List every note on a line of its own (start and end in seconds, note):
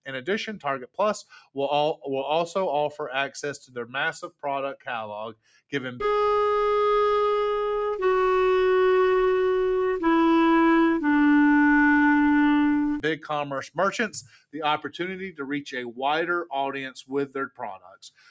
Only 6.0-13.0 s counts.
6.00 7.99 G#4
7.99 9.99 F#4
10.00 11.00 E4
11.00 13.00 D4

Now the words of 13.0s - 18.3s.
BigCommerce merchants the opportunity to reach a wider audience with their products.